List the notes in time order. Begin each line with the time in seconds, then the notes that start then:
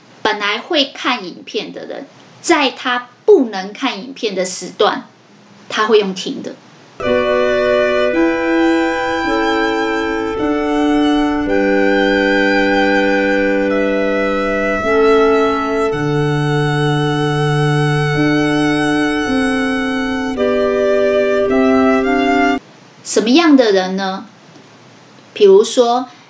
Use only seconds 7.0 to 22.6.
7.00 B3 F#4 B4 D5
8.12 E4 G5
9.23 C#4 A4
10.37 D4 F#5
11.45 G3 B4 G5
13.69 E5
14.81 A3 C#4 A4
15.91 D3 D4 F#5
18.14 D4
19.26 C4
20.35 B3 G4 D5
21.47 C4 E5
22.03 D4 F5